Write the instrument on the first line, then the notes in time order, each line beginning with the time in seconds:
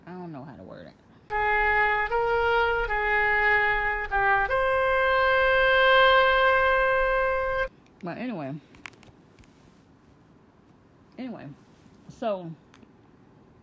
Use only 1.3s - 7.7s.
oboe
1.30 G#4
2.10 A#4
2.87 G#4
4.10 G4
4.49 C5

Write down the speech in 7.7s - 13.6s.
But anyway. Anyway. So